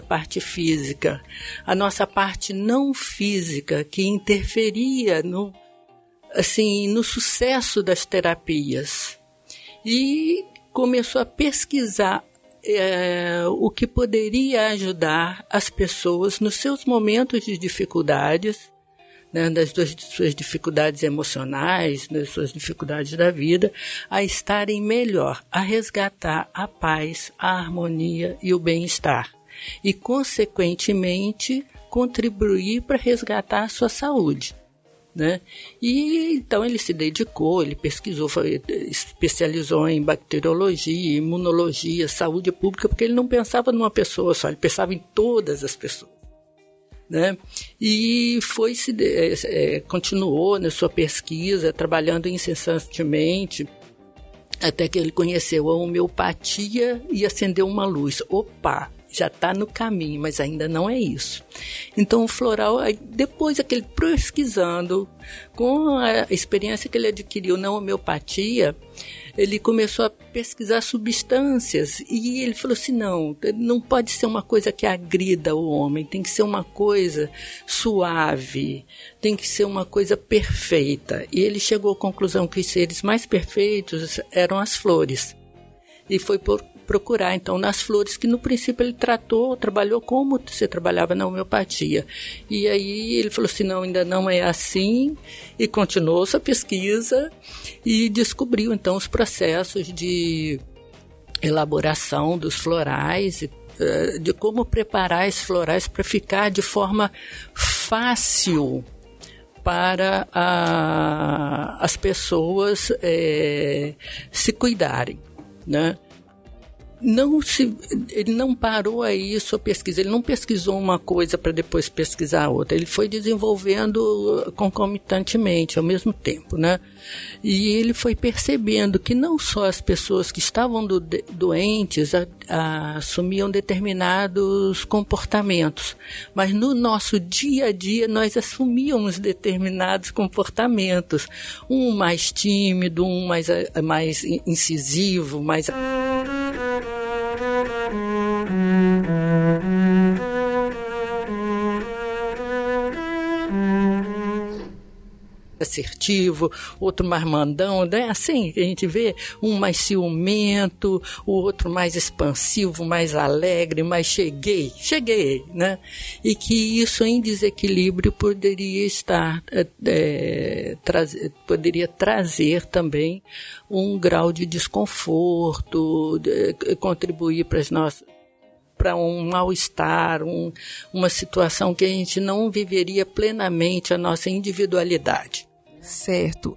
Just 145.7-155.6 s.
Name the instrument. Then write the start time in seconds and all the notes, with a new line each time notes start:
cello
145.70 C4
146.26 C#4
146.56 B3
146.82 A#3
147.38 B3
147.66 A#3
147.90 G#3
148.48 F#3
149.05 E3
149.61 F#3
150.17 B3
150.72 A#3
151.27 G#3
151.81 A#3
152.37 B3
152.93 E4
153.48 G3
154.03 G#3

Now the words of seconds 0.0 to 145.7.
parte física, a nossa parte não física que interferia no assim, no sucesso das terapias. E começou a pesquisar é, o que poderia ajudar as pessoas nos seus momentos de dificuldades né, das suas dificuldades emocionais, das suas dificuldades da vida, a estarem melhor, a resgatar a paz, a harmonia e o bem-estar. E, consequentemente, contribuir para resgatar a sua saúde. Né? E então ele se dedicou, ele pesquisou, foi, especializou em bacteriologia, imunologia, saúde pública, porque ele não pensava numa pessoa só, ele pensava em todas as pessoas né? E foi se é, é, continuou na sua pesquisa, trabalhando incessantemente até que ele conheceu a homeopatia e acendeu uma luz. Opa, já está no caminho, mas ainda não é isso. Então, o floral, depois aquele pesquisando, com a experiência que ele adquiriu na homeopatia, ele começou a pesquisar substâncias e ele falou assim: não, não pode ser uma coisa que agrida o homem, tem que ser uma coisa suave, tem que ser uma coisa perfeita. E ele chegou à conclusão que os seres mais perfeitos eram as flores. E foi por procurar então nas flores que no princípio ele tratou, trabalhou como você trabalhava na homeopatia. E aí ele falou assim, não, ainda não é assim, e continuou sua pesquisa e descobriu então os processos de elaboração dos florais eh, de como preparar esses florais para ficar de forma fácil para a, as pessoas é, se cuidarem, né? Não se, ele não parou aí sua pesquisa, ele não pesquisou uma coisa para depois pesquisar outra, ele foi desenvolvendo concomitantemente, ao mesmo tempo, né? E ele foi percebendo que não só as pessoas que estavam do, doentes a, a, assumiam determinados comportamentos, mas no nosso dia a dia nós assumíamos determinados comportamentos, um mais tímido, um mais, mais incisivo, mais